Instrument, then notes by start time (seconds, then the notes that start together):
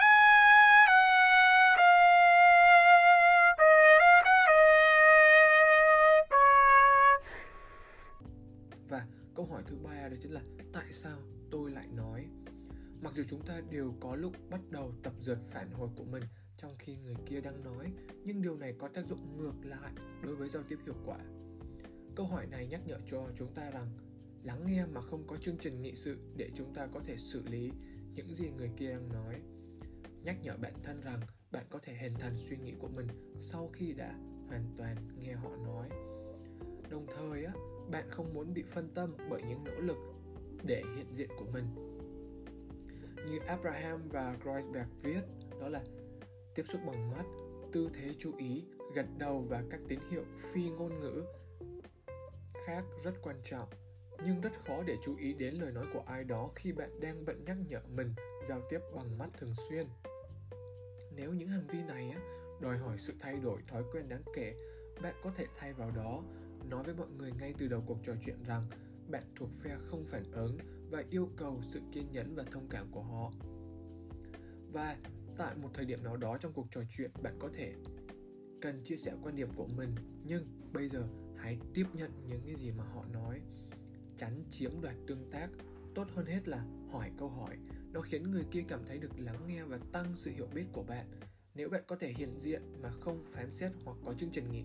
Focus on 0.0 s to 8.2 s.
trumpet
0.00 G#5
0.87 F#5
1.77 F5
3.58 D#5
3.99 F5
4.25 F#5
4.47 D#5
6.31 C#5